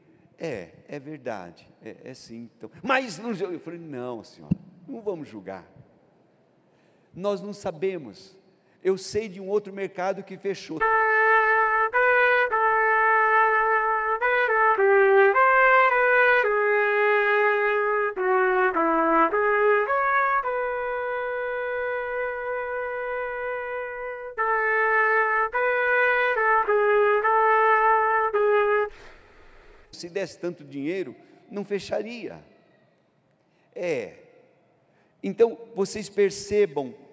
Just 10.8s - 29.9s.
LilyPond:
\new Staff \with { instrumentName = "trumpet" } { \time 4/4 \tempo 4 = 106 a'2 b'4 a'4~ | a'2 b'8 a'8 g'4 | c''4 b'4 gis'2~ | gis'4 fis'4 e'4 gis'4 |
cis''4 b'2.~ | b'1 | a'2 b'4. a'8 | gis'4 a'2 gis'4 | }